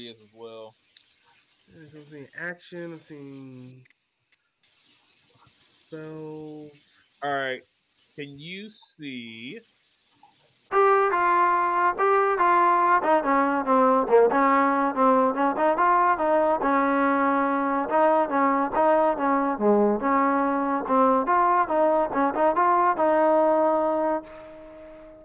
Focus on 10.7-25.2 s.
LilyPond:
\new Staff \with { instrumentName = "trombone" } { \time 4/4 \tempo 4 = 142 g'4 f'2 g'4 | f'4. dis'8 cis'4 c'4 | ais8 cis'4. c'4 cis'8 dis'8 | f'4 dis'4 cis'2~ |
cis'4 dis'4 cis'4 dis'4 | cis'4 gis4 cis'2 | c'4 f'4 dis'4 cis'8 dis'8 | f'4 dis'2. | }